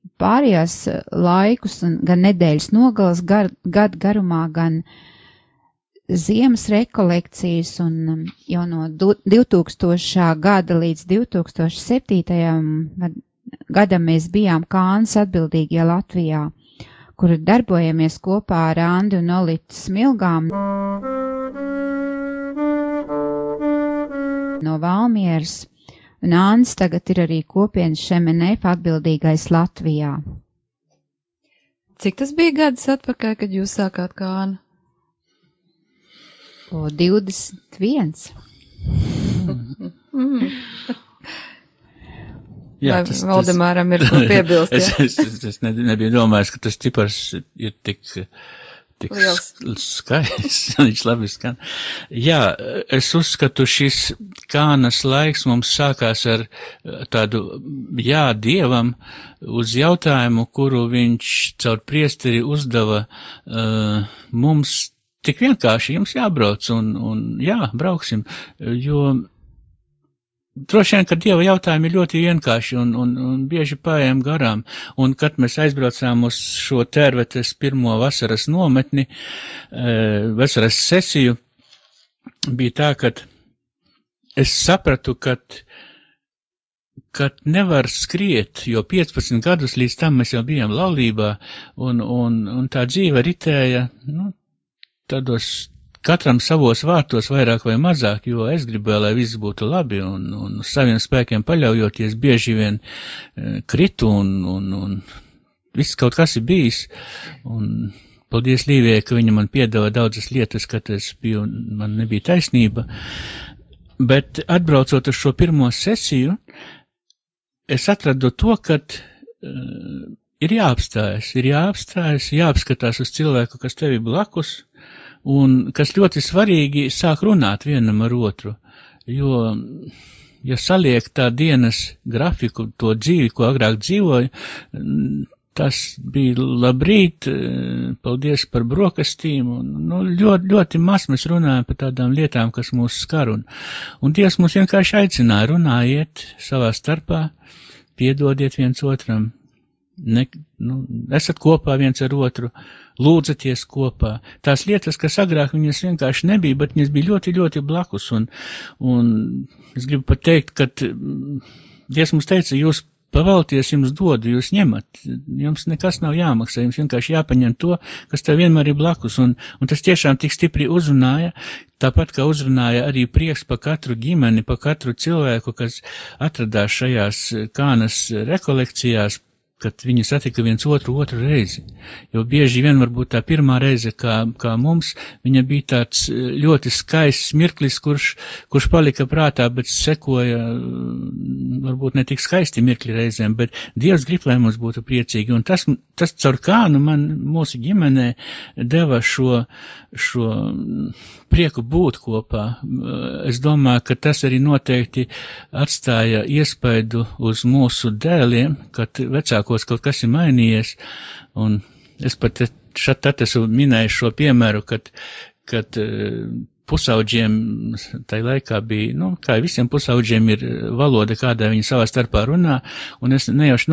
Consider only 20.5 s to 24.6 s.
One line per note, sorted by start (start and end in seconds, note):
20.50 21.00 G3
21.00 21.52 C4
21.52 22.54 C#4
22.54 23.06 D4
23.06 23.57 D3
23.58 24.08 D4
24.08 24.59 C#4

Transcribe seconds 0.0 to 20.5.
pārējās laikus, gan nedēļas nogalas gar, gadu garumā, gan ziemas rekolekcijas, un um, jau no 2000. gada līdz 2007. gadam mēs bijām Kānas atbildīgie Latvijā, kur darbojamies kopā ar Andu un Olitu Smilgām